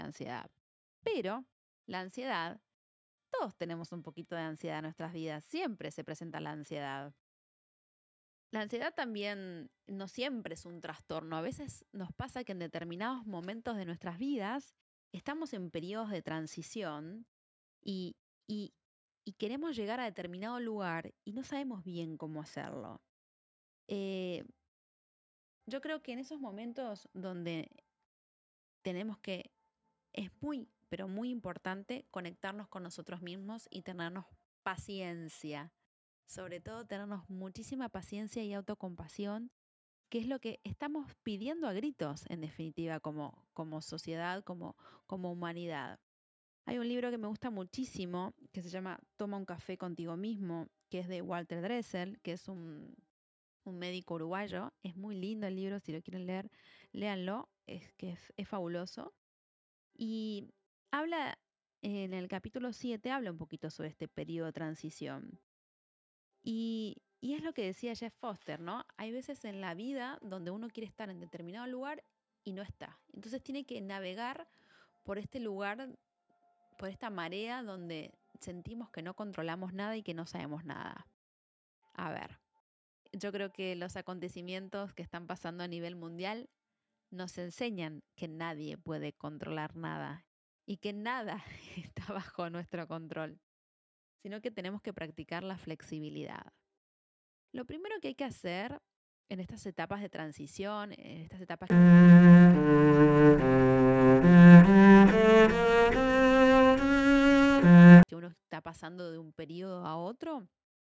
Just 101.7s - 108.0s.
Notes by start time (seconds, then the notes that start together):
101.70 F3
102.54 D3
103.39 C3
104.22 F3
104.64 G3
105.11 A3
105.50 A#3
105.94 C4
106.78 C#4
107.62 F3